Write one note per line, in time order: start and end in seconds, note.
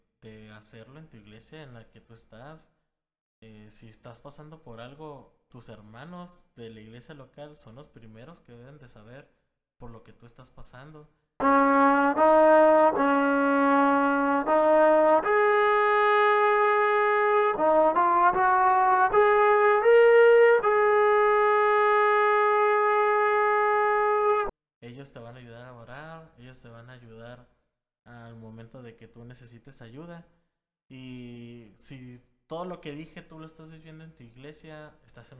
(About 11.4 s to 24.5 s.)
11.40 12.16 C#4
12.16 12.93 D#4
12.96 14.46 C#4
14.46 15.23 D#4
15.23 17.54 G#4
17.57 17.95 D#4
17.95 18.33 F4
18.33 19.10 F#4
19.12 19.82 G#4
19.82 20.59 A#4
20.62 24.47 G#4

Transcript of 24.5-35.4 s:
Ellos te van a ayudar a orar, ellos te van a ayudar al momento de que tú necesites ayuda. Y si todo lo que dije tú lo estás viviendo en tu iglesia, estás en